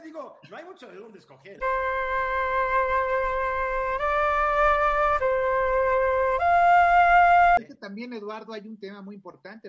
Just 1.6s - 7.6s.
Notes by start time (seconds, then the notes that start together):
1.61 C5
3.98 D5
5.20 C5
6.38 F5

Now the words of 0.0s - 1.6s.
Digo, no hay mucho de dónde escoger.